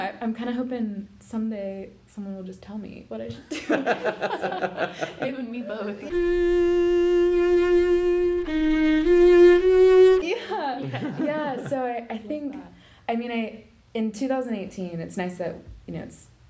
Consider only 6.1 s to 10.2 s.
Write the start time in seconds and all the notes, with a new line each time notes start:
6.10 F4
8.46 D#4
9.05 F4
9.59 F#4